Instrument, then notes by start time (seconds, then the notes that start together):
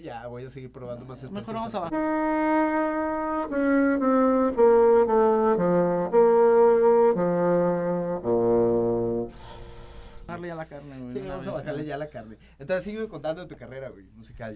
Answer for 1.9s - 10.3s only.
bassoon
1.90 D#4
3.49 C#4
3.99 C4
4.56 A#3
5.06 A3
5.57 F3
6.11 A#3
7.14 F3
8.22 A#2